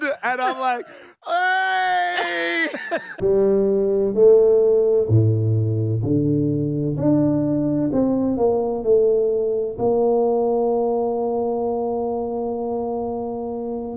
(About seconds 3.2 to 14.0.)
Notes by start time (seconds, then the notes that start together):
3.20 G3
4.14 A3
5.08 A2
6.02 D3
6.96 D4
7.92 C4
8.37 A#3
8.83 A3
9.78 A#3